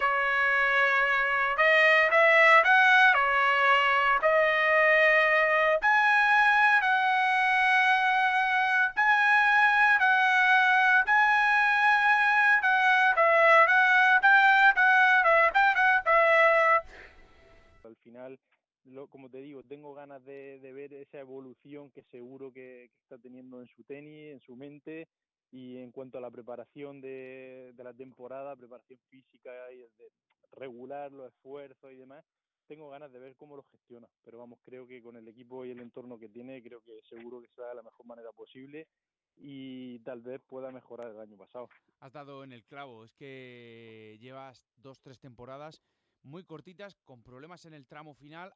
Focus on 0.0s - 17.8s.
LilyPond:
\new Staff \with { instrumentName = "trumpet" } { \time 4/4 \tempo 4 = 114 cis''2. dis''4 | e''4 fis''4 cis''2 | dis''2. gis''4~ | gis''4 fis''2.~ |
fis''4 gis''2 fis''4~ | fis''4 gis''2. | fis''4 e''4 fis''4 g''4 | fis''4 e''8 g''8 fis''8 e''4. | }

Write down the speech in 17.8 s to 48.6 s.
Al final, lo, como te digo, tengo ganas de, de ver esa evolución que seguro que, que está teniendo en su tenis, en su mente y en cuanto a la preparación de, de la temporada, preparación física y de regular los esfuerzos y demás, tengo ganas de ver cómo lo gestiona. Pero vamos, creo que con el equipo y el entorno que tiene, creo que seguro que será de la mejor manera posible y tal vez pueda mejorar el año pasado. Has dado en el clavo, es que llevas dos, tres temporadas muy cortitas, con problemas en el tramo final.